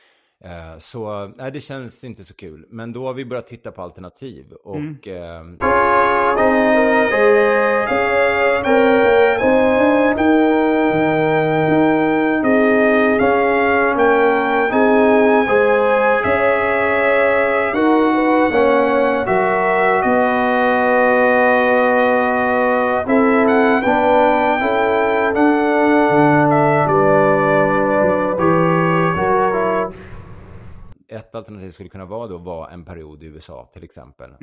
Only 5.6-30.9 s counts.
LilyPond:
<<
  \new Staff \with { instrumentName = "trumpet" } { \time 4/4 \tempo 4 = 79 cis''4 dis''2 f''4 | g''4 gis''4 g''2~ | g''4 dis''4 f''4 g''4 | gis''2 e''2 |
fis''2 e''4 dis''4~ | dis''2. e''8 fis''8 | g''2 fis''4. e''8 | d''2 cis''2 | }
  \new Staff \with { instrumentName = "horn" } { \time 4/4 gis'4. ais'8 c''4 cis''4~ | cis''4 c''4 ais'2~ | ais'4 gis'2 ais'4 | gis'4 c''4 cis''2 |
ais'8 b'8 cis''4 ais'4 b'4~ | b'2. a'4 | b'4 a'2. | b'2. ais'4 | }
  \new Staff \with { instrumentName = "trombone" } { \time 4/4 f'4 dis'4 gis'2 | ais'4 dis'2.~ | dis'2 cis'2 | dis'4 gis'2. |
fis'4 cis'4 fis'2~ | fis'2. e'4 | d'4 e'4 d'2~ | d'2 g'4 fis'8 e'8 | }
  \new Staff \with { instrumentName = "tuba" } { \time 4/4 cis'4 c'4 gis4 cis'4 | c'8 ais8 c'8 d'8 dis'4 dis4 | dis'4 c'4 cis'4 ais4 | c'4 gis4 cis'2 |
dis'4 ais4 fis4 b4~ | b2. c'4 | b4 cis'4 d'4 d4 | g4. fis8 e4 fis4 | }
>>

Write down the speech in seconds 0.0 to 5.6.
Eh, Så nej, det känns inte så kul. Men då har vi börjat titta på alternativ. Och eh,